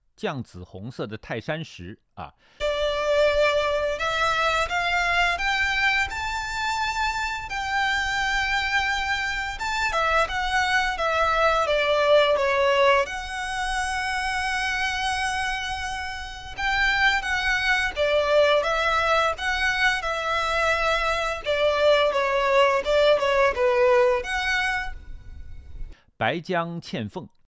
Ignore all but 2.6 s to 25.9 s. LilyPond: \new Staff \with { instrumentName = "violin" } { \time 4/4 \tempo 4 = 86 d''2 e''4 f''4 | g''4 a''2 g''4~ | g''2 a''8 e''8 fis''4 | e''4 d''4 cis''4 fis''4~ |
fis''1 | g''4 fis''4 d''4 e''4 | fis''4 e''2 d''4 | cis''4 d''8 cis''8 b'4 fis''4 | }